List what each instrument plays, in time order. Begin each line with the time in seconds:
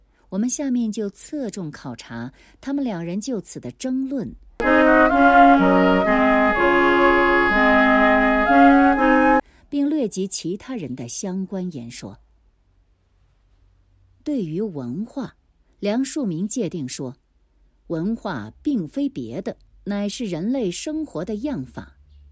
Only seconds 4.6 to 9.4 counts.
4.60 bassoon C4, clarinet D#4, oboe G#4, flute D#5
4.86 oboe F#4
5.09 clarinet C#4, bassoon C#4, oboe F4, flute F5
5.58 bassoon F#3, oboe A#4, flute D#5
6.05 bassoon G#3, clarinet C4, oboe G#4
6.54 bassoon C#3, clarinet F4, flute C#5
7.49 bassoon G#3, clarinet C4, flute D#5
8.46 clarinet C#4, bassoon C#4, flute F5
8.70 flute F#5
8.95 bassoon C4, clarinet D#4, flute G#5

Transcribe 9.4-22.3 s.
并略及其他人的相关言说。对于文化，梁漱溟界定说：“文化并非别的，乃是人类生活的样法。”